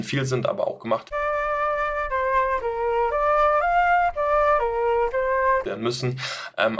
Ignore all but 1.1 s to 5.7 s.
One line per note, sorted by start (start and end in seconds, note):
1.11 2.10 D5
2.10 2.60 C5
2.61 3.11 A#4
3.11 3.60 D5
3.60 4.11 F5
4.15 4.59 D5
4.59 5.09 A#4
5.12 5.62 C5